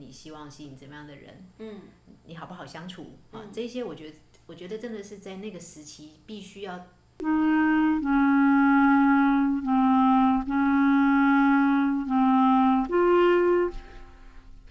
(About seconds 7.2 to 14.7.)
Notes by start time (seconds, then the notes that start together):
7.20 D#4
8.00 C#4
9.62 C4
10.46 C#4
12.05 C4
12.89 F4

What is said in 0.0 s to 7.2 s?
你希望吸引怎么样的人？嗯，你好不好相处？啊，这些我觉得，我觉得真的是在那个时期必须要